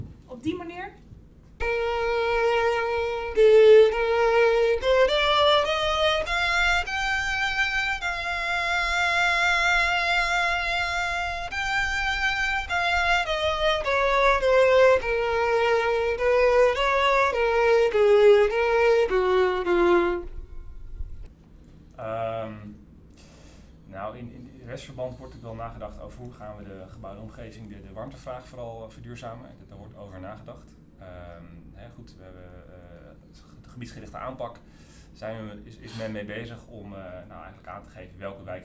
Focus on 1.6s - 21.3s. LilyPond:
\new Staff \with { instrumentName = "violin" } { \time 4/4 \tempo 4 = 103 ais'2. a'4 | ais'4. c''8 d''4 dis''4 | f''4 g''2 f''4~ | f''1~ |
f''4 g''2 f''4 | dis''4 cis''4 c''4 ais'4~ | ais'4 b'4 cis''4 ais'4 | gis'4 ais'4 fis'4 f'4 | }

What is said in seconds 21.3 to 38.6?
Ehm, nou, in, in restverband wordt er wel nagedacht over hoe gaan we de gebouwde omgeving, de, de warmtevraag vooral eh, verduurzamen. Daar- wordt over nagedacht. Ehm, hè, goed, we hebben eh, de gebiedsgerichte aanpak. Zijn we, is, men mee bezig om eh, nou, eigenlijk aan te geven welke wijk